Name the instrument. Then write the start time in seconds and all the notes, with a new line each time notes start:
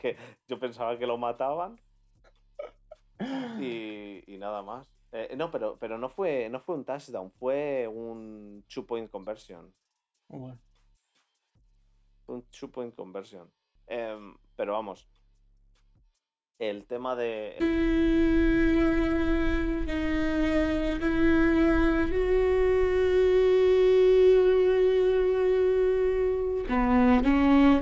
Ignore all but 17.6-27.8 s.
viola
17.60 E4
19.86 D#4
21.00 E4
22.11 F#4
26.69 B3
27.24 C#4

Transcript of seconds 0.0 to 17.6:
que yo pensaba que lo mataban. Y, nada más. Eh, no, pero, pero no fue, no fue un touchdown, fue un two point conversion. Un two point conversion. Em, pero vamos. El tema, de,